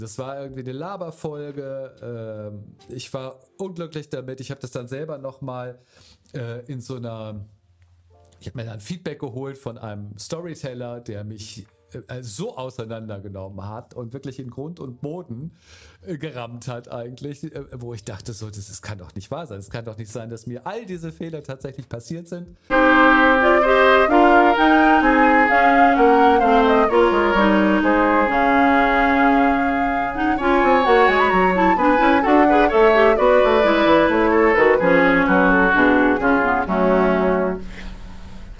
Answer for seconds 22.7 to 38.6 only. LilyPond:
<<
  \new Staff \with { instrumentName = "flute" } { \time 4/4 \tempo 4 = 129 c''4. d''8 dis''4 f''4 | g''4 gis''4 f''4 fis''4 | f''8 dis''8 cis''2 c''4 | f''1 |
fis''8 gis''4 fis''8 gis''16 b''16 ais''8 a''8 gis''8~ | gis''8 fis''4 e''4 d''4.~ | d''8 cis''4 b'4 cis''8 b'8 a'8 | gis'2 fis'2 | }
  \new Staff \with { instrumentName = "oboe" } { \time 4/4 g'2 c''4 ais'4~ | ais'4 gis'2 ais'4 | c''4 ais'2 gis'4~ | gis'1~ |
gis'8 cis''2. b'8~ | b'8 a'8 b'8 cis''4 b'4.~ | b'4 a'4 gis'4 fis'4~ | fis'4 f'4 cis'2 | }
  \new Staff \with { instrumentName = "clarinet" } { \time 4/4 dis'4. f'8 g'4 f'4 | dis'2 cis'2 | c'4 f'4 dis'2 | cis'1 |
dis'8 f'4 fis'4. e'8 d'8 | e'8 fis'8 gis'8 a'8 g'8 fis'4 e'8~ | e'4. fis'8 cis'2 | d'4 cis'8 b8 a2 | }
  \new Staff \with { instrumentName = "bassoon" } { \time 4/4 c'2. d'4 | dis'4 c'4 cis'4 ais4 | a4 ais8 gis8 g4 gis4 | cis1~ |
cis8 cis'8 c'8 ais8 gis8 fis4 b8 | cis'8 d'4 a4 b8 a8 gis8 | e8 a4 dis8 f4 fis4 | b,4 cis4 fis2 | }
>>